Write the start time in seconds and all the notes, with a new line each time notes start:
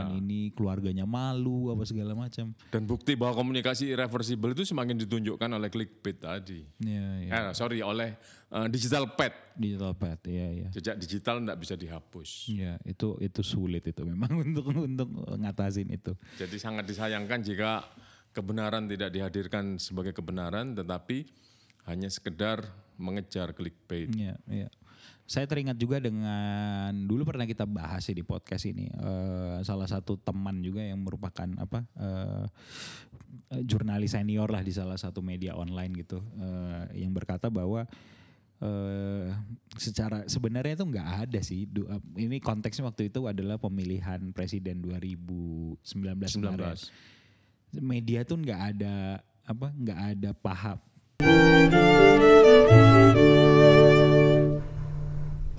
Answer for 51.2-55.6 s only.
51.20 E3 C#4 A#4 G5
51.70 F3 D4 A4 F5
51.97 G3
52.16 A3 E5
52.43 B3 D5
52.66 A2 C#4 E5
52.90 G4
53.11 D3 A3 F#4 D5